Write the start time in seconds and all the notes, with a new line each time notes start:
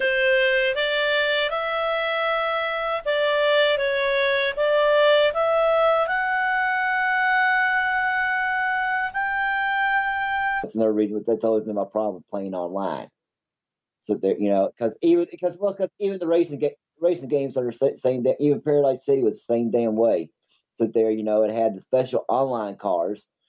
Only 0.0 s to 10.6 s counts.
0.00 C5
0.75 D5
1.50 E5
3.05 D5
3.78 C#5
4.56 D5
5.33 E5
6.07 F#5
9.13 G5